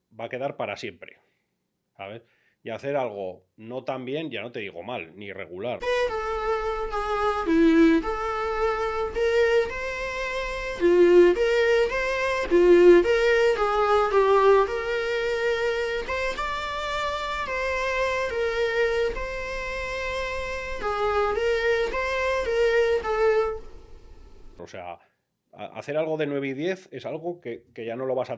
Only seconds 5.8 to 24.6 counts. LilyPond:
\new Staff \with { instrumentName = "viola" } { \time 4/4 \tempo 4 = 108 b'8 a'4. gis'4 e'4 | a'2 ais'4 c''4~ | c''4 f'4 ais'4 c''4 | f'4 ais'4 gis'4 g'4 |
ais'2~ ais'8 c''8 d''4~ | d''4 c''4. ais'4. | c''2. gis'4 | ais'4 c''4 ais'4 a'4 | }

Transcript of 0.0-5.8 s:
va a quedar para siempre. ¿Sabes? Y hacer algo no tan bien, ya no te digo mal, ni regular.